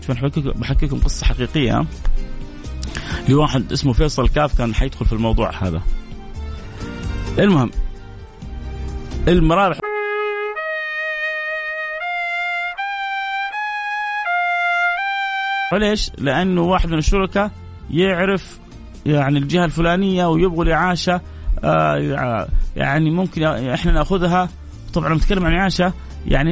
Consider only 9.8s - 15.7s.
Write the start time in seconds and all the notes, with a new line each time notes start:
9.82 G#4
10.55 D#5
12.00 F5
12.77 G5
13.51 G#5
14.25 F5
14.97 G5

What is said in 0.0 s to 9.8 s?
شوف بحكيكم قصة حقيقية. لواحد اسمه فيصل كاف كان حيدخل في الموضوع هذا. المهم المرابح